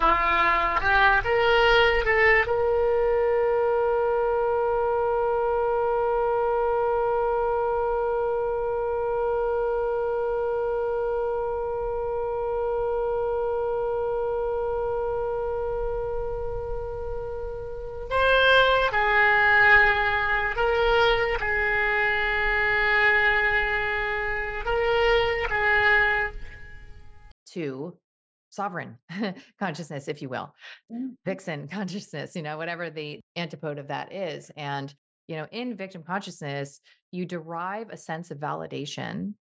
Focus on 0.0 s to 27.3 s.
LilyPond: \new Staff \with { instrumentName = "oboe" } { \time 4/4 \tempo 4 = 73 f'4 g'8 ais'4 a'8 ais'4~ | ais'1~ | ais'1~ | ais'1~ |
ais'1~ | ais'2 c''4 gis'4~ | gis'4 ais'4 gis'2~ | gis'2 ais'4 gis'4 | }